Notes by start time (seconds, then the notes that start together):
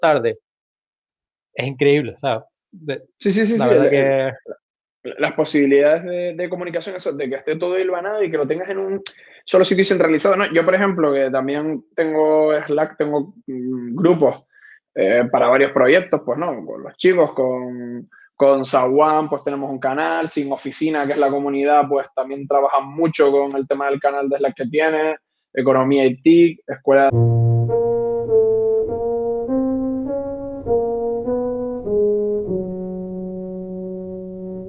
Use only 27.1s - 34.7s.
27.10 A#2
27.68 A#3
28.27 A3
28.88 A#3
29.47 C4
30.05 C#4
30.66 A#3
31.24 B3
31.84 G#3
32.47 F#3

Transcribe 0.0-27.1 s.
tarde. Es increíble, ¿sabes? Sí, sí, sí. La verdad que las posibilidades de, comunicación, eso, de que esté todo hilvanado y que lo tengas en un solo sitio centralizado. ¿no? Yo, por ejemplo, que también tengo Slack, tengo mm, grupos eh, para varios proyectos, pues no, con los chicos, con, con Sawan, pues tenemos un canal, Sin Oficina, que es la comunidad, pues también trabajan mucho con el tema del canal de Slack que tiene, Economía y TIC, Escuela